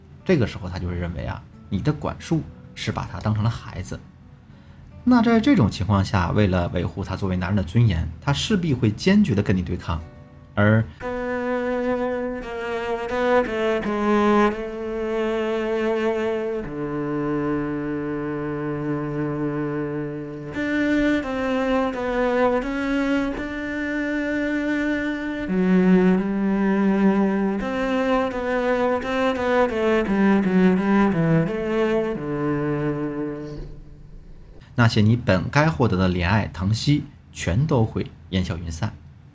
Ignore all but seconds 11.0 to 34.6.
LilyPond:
\new Staff \with { instrumentName = "cello" } { \time 4/4 \tempo 4 = 85 b2 ais4 b8 a8 | gis4 a2. | d1~ | d4. d'4 c'4 b8~ |
b8 cis'4 d'2~ d'8~ | d'8 fis4 g2 c'8~ | c'8 b4 c'8 b8 a8 g8 fis8 | g8 e8 a4 d2 | }